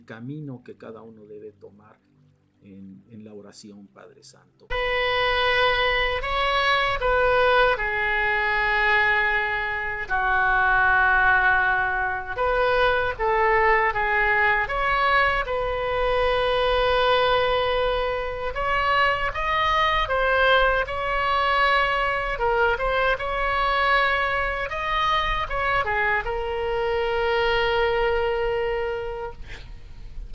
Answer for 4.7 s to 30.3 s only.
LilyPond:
\new Staff \with { instrumentName = "oboe" } { \time 4/4 \tempo 4 = 78 b'2 cis''4 b'4 | gis'2. fis'4~ | fis'2 b'4 a'4 | gis'4 cis''4 b'2~ |
b'2 cis''4 dis''4 | c''4 cis''2 ais'8 c''8 | cis''2 dis''4 cis''8 gis'8 | ais'1 | }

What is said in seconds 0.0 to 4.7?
camino que cada uno debe tomar en, la oración, Padre Santo.